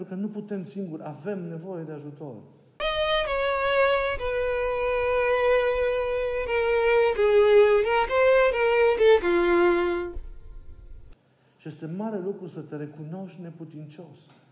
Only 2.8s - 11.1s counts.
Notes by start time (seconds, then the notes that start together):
2.80 D#5
3.26 C#5
4.18 B4
6.46 A#4
7.15 G#4
7.84 A#4
8.08 C5
8.51 A#4
8.98 A4
9.21 F4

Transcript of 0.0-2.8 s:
că nu putem singuri. Avem nevoie de ajutor.